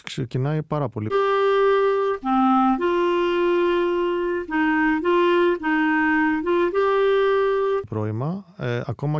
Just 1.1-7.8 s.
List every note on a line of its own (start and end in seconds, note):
1.10 2.19 G4
2.22 2.77 C4
2.77 4.46 F4
4.48 5.01 D#4
5.01 5.57 F4
5.60 6.43 D#4
6.43 6.71 F4
6.71 7.83 G4